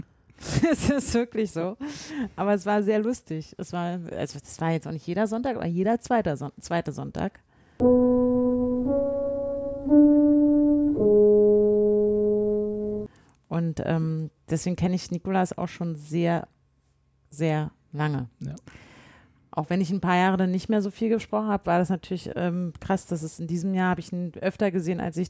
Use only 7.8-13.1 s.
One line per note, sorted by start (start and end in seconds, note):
7.80 8.85 B3
8.85 9.88 C#4
9.88 10.93 D4
10.98 13.06 G#3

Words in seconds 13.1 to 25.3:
Und ähm, deswegen kenne ich Nikolas auch schon sehr, sehr lange. Ja. Auch wenn ich ein paar Jahre dann nicht mehr so viel gesprochen habe, war das natürlich ähm, krass, dass es in diesem Jahr habe ich ihn öfter gesehen, als ich